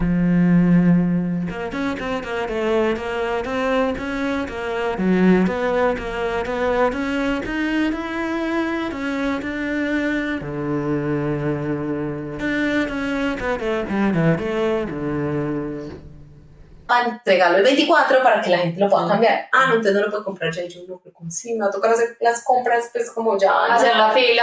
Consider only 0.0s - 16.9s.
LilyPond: \new Staff \with { instrumentName = "cello" } { \time 4/4 \tempo 4 = 121 f2. ais8 cis'8 | c'8 ais8 a4 ais4 c'4 | cis'4 ais4 fis4 b4 | ais4 b4 cis'4 dis'4 |
e'2 cis'4 d'4~ | d'4 d2.~ | d4 d'4 cis'4 b8 a8 | g8 e8 a4 d2 | }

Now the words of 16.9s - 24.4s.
para entregarlo el 24 para que la gente lo pueda cambiar. Ah, no, entonces no lo puedo comprar ya. Y yo, no, pero ¿cómo así? Me va a tocar hacer las compras, pues como ya. Hacer la fila